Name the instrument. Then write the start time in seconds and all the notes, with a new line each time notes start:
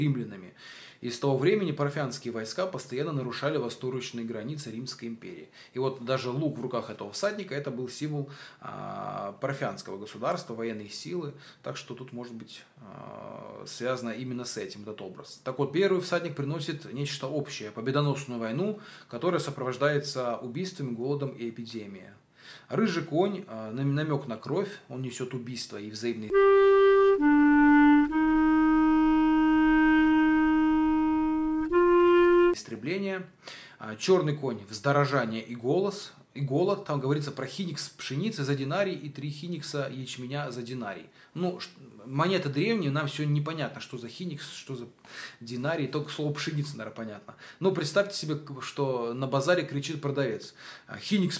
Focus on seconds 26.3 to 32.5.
clarinet
26.30 G4
27.18 D4
28.08 D#4
31.70 F4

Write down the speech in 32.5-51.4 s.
истребление. Черный конь– вздорожание и голос, и голод. Там говорится про хиникс пшеницы за динарий и три хиникса ячменя за динарий. Ну, монеты древние, нам все непонятно, что за хиникс, что за динарий, только слово пшеница, наверное, понятно. Но представьте себе, что на базаре кричит продавец. Хиникс